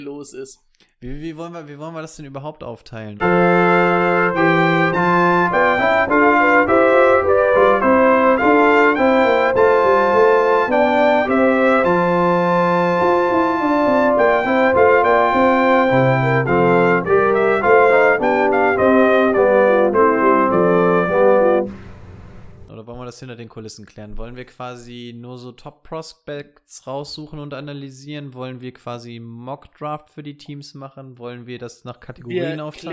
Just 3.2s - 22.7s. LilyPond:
<<
  \new Staff \with { instrumentName = "trumpet" } { \time 4/4 \tempo 4 = 104 f''2 g''4 a''4 | g''4 f''4 e''4 d''4 | c''4 f''4 g''4 a''4~ | a''4 g''4 e''4 a''4~ |
a''2. g''4 | f''8 g''2~ g''8 f''4 | d''8 e''8 f''4 g''8 f''8 dis''4 | d''4 c''4 d''2 | }
  \new Staff \with { instrumentName = "horn" } { \time 4/4 c''1 | d''8 e''8 a'8 b'8 c''4 b'4 | c''4 a'4 c''2~ | c''4 d''4 c''2~ |
c''2 d''4. c''8~ | c''8 d''8 c''4. ais'8 a'4 | ais'4 c''4 g'2~ | g'8 f'8 e'4 a'4 g'8 f'8 | }
  \new Staff \with { instrumentName = "trombone" } { \time 4/4 a'2 g'4 f'4~ | f'8 e'8 f'4 g'4. f'8 | e'4 f'4 e'4 f'4~ | f'4 d'4 g'4 f'4~ |
f'2.~ f'8 e'8 | f'2 e'4 c'4 | g'4 f'8 dis'8 d'4 c'4 | b4 c'2 b4 | }
  \new Staff \with { instrumentName = "tuba" } { \time 4/4 f2 e4 f4 | b8 cis'8 d'4 e'8 f'8 g'8 g8 | c'4 d'4 c'8 ais8 a8 g8 | a4 b4 c'4 f4~ |
f4 f'8 e'8 d'8 c'8 ais8 c'8 | a8 ais8 c'4 c4 f4 | g4 a4 b4 c'4 | g4 a8 g8 f4 g4 | }
>>